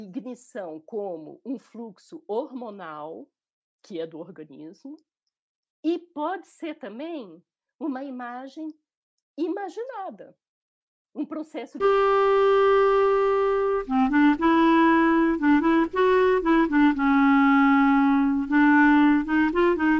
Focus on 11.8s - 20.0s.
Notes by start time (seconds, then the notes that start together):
11.80 G4
13.87 C4
14.09 D4
14.39 E4
15.38 D4
15.60 E4
15.93 F#4
16.42 E4
16.68 D4
16.94 C#4
18.48 D4
19.25 D#4
19.52 F4
19.75 D#4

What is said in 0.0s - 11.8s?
ignição como um fluxo hormonal, que é do organismo, e pode ser também uma imagem imaginada, um processo